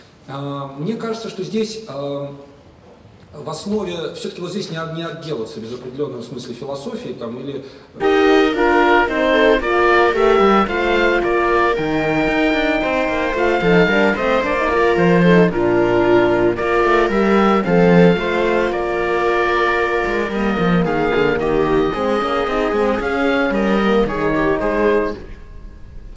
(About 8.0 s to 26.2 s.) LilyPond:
<<
  \new Staff \with { instrumentName = "oboe" } { \time 4/4 \tempo 4 = 112 dis''4 ais'4 c''4 d''4 | e''4 f''4 d''4 g''4~ | g''2 f''4. dis''8 | d''4 c''4 ais'2 |
d''4 e''4 f''2 | d''2. dis''4 | f''4 dis''2. | f''4 dis''4 cis''4 c''4 | }
  \new Staff \with { instrumentName = "viola" } { \time 4/4 ais'2~ ais'8 a'8 ais'4~ | ais'4 c''4 ais'2~ | ais'4 c''4. a'8 ais'8 c''8~ | c''8 ais'4 a'8 f'2 |
ais'2 a'4 c''4 | ais'1 | gis'4 g'4 gis'2~ | gis'4 ais'4 gis'8 g'8 gis'4 | }
  \new Staff \with { instrumentName = "horn" } { \time 4/4 g'4 f'4 dis'4 f'4 | g'4 f'2 dis'4~ | dis'2 f'8 dis'8 d'8 c'8 | d'16 dis'16 f'4 dis'8 d'2 |
f'4 g'4 c'4 f'4~ | f'2. ais4~ | ais2 c'8 cis'8 dis'8 c'8 | cis'4. ais8 dis'2 | }
  \new Staff \with { instrumentName = "cello" } { \time 4/4 dis'4 d'4 c'4 ais4 | a8 g8 a4 ais4 dis4 | dis'8 d'8 c'8 ais8 a8 f8 g8 a8 | ais4 f4 ais,2 |
ais8 a8 g4 f4 a4 | ais2~ ais8 gis8 g8 f8 | dis8 d8 dis4 gis8 ais8 c'8 gis8 | cis'4 g4 dis4 gis4 | }
>>